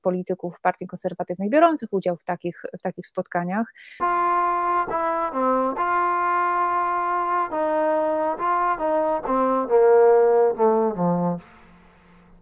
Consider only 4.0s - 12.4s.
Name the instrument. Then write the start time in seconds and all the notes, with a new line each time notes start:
trombone
4.00 F4
4.90 E4
5.32 C4
5.77 F4
7.51 D#4
8.38 F4
8.78 D#4
9.26 C4
9.68 A#3
10.55 A3
10.94 F3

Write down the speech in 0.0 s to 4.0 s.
polityków partii konserwatywnej biorących udział w takich, w takich spotkaniach,